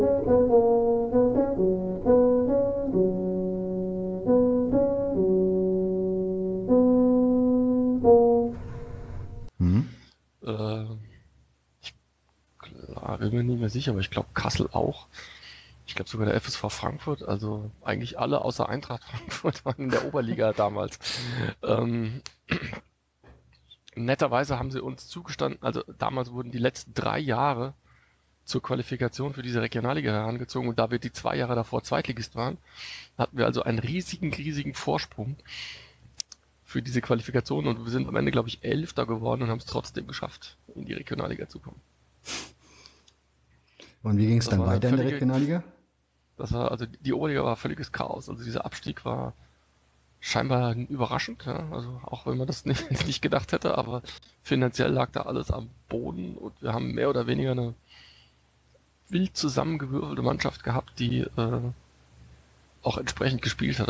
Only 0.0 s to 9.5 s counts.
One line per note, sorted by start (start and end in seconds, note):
0.00 0.22 C#4
0.27 0.49 B3
0.49 1.11 A#3
1.11 1.34 B3
1.35 1.57 C#4
1.57 2.01 F#3
2.05 2.47 B3
2.47 2.91 C#4
2.93 4.26 F#3
4.26 4.70 B3
4.72 5.15 C#4
5.15 6.68 F#3
6.68 8.01 B3
8.04 8.48 A#3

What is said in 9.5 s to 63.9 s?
Mhm. Äh, ich klar, bin mir nicht mehr sicher, aber ich glaube Kassel auch. Ich glaube sogar der FSV Frankfurt, also eigentlich alle außer Eintracht Frankfurt waren in der Oberliga damals. Ähm, netterweise haben sie uns zugestanden, also damals wurden die letzten drei Jahre zur Qualifikation für diese Regionalliga herangezogen und da wir die zwei Jahre davor Zweitligist waren, hatten wir also einen riesigen, riesigen Vorsprung für diese Qualifikation und wir sind am Ende, glaube ich, Elfter geworden und haben es trotzdem geschafft, in die Regionalliga zu kommen. Und wie ging es dann weiter in der Regionalliga? Das war, also die Oberliga war völliges Chaos. Also dieser Abstieg war scheinbar überraschend, ja. Also auch wenn man das nicht, nicht gedacht hätte, aber finanziell lag da alles am Boden und wir haben mehr oder weniger eine wild zusammengewürfelte Mannschaft gehabt, die äh, auch entsprechend gespielt hat.